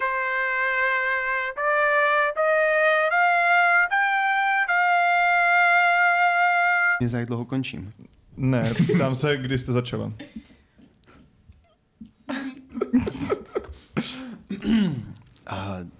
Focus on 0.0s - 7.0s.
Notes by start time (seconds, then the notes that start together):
0.00 C5
1.56 D5
2.36 D#5
3.10 F5
3.90 G5
4.67 F5